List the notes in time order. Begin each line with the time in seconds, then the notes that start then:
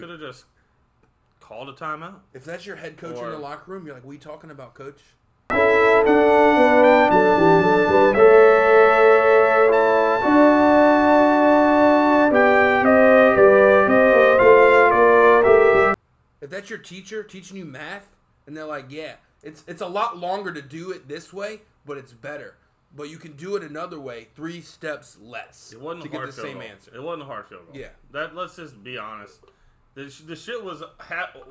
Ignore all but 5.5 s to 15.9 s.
5.50 C#4 E4 A4 E5
6.05 D4 F#5
6.56 B3 B4
6.83 G5
7.10 F#3 A4 A5
7.36 E3 G4
7.58 F#3 A4
7.88 G3 B4
8.13 A3 A4 C#5 E5
9.68 E4 A5
10.21 D4 F#4 D5
12.30 B3 G4 G5
12.82 C4 C5 D#5
13.33 G3 B4 D5
13.84 C4 C5 D#5
14.12 A#3
14.38 A3 F4 F5
14.88 A#3 A#4 D5
15.43 A3 G4 E5
15.73 G3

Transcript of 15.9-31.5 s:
If that's your teacher teaching you math, and they're like, "Yeah, it's it's a lot longer to do it this way, but it's better. But you can do it another way, three steps less It wasn't to a get hard the field same goal. answer." It wasn't a hard field goal. Yeah. That let's just be honest. The, sh- the shit was ha-